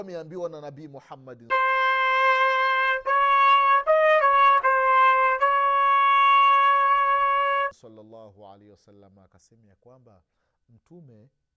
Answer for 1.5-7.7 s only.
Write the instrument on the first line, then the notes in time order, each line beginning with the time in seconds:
trumpet
1.50 C5
3.05 C#5
3.86 D#5
4.20 C#5
4.63 C5
5.39 C#5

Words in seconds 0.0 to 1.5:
ameambiwa na nabii muhammadin